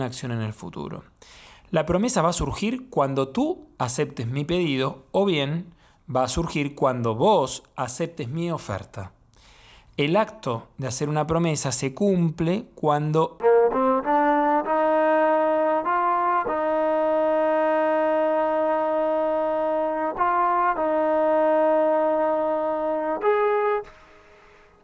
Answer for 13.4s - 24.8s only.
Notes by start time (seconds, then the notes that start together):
13.40 A#3
13.72 C4
14.03 D4
14.65 D#4
15.84 F4
16.48 D#4
20.17 F4
20.76 D#4
23.22 G#4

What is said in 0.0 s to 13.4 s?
acción en el futuro. La promesa va a surgir cuando tú aceptes mi pedido o bien va a surgir cuando vos aceptes mi oferta. El acto de hacer una promesa se cumple cuando